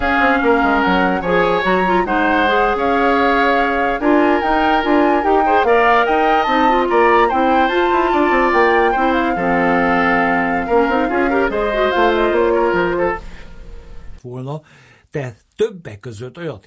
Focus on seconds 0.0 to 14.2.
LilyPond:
<<
  \new Staff \with { instrumentName = "flute" } { \time 4/4 \tempo 4 = 146 f''2 fis''4 gis''4 | ais''4 fis''4.~ fis''16 f''4~ f''16~ | f''4.~ f''16 gis''4 g''4 gis''16~ | gis''8. g''4 f''4 g''4 a''16~ |
a''8. ais''4 g''4 a''4~ a''16~ | a''8. g''4. f''4.~ f''16~ | f''1 | dis''4 f''8 dis''8 cis''4 c''4 | }
  \new Staff \with { instrumentName = "oboe" } { \time 4/4 gis'4 ais'2 cis''4~ | cis''4 c''4.~ c''16 cis''4~ cis''16~ | cis''4.~ cis''16 ais'2~ ais'16~ | ais'4~ ais'16 c''8 d''4 dis''4~ dis''16~ |
dis''8. d''4 c''2 d''16~ | d''4.~ d''16 c''4 a'4~ a'16~ | a'2 ais'4 gis'8 ais'8 | c''2~ c''8 ais'4 a'8 | }
  \new Staff \with { instrumentName = "clarinet" } { \time 4/4 cis'2. gis'4 | fis'8 f'8 dis'4 gis'2~ | gis'4.~ gis'16 f'4 dis'4 f'16~ | f'8. g'8 gis'8 ais'2 dis'16~ |
dis'16 f'4. e'4 f'4~ f'16~ | f'4.~ f'16 e'4 c'4~ c'16~ | c'2 cis'8 dis'8 f'8 g'8 | gis'8 fis'8 f'2. | }
  \new Staff \with { instrumentName = "bassoon" } { \time 4/4 cis'8 c'8 ais8 gis8 fis4 f4 | fis4 gis4.~ gis16 cis'4~ cis'16~ | cis'4.~ cis'16 d'4 dis'4 d'16~ | d'8. dis'4 ais4 dis'4 c'16~ |
c'8. ais4 c'4 f'8 e'8 d'16~ | d'16 c'8 ais4 c'4 f4~ f16~ | f2 ais8 c'8 cis'4 | gis4 a4 ais4 f4 | }
>>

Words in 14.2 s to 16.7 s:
volna, te többek között olyat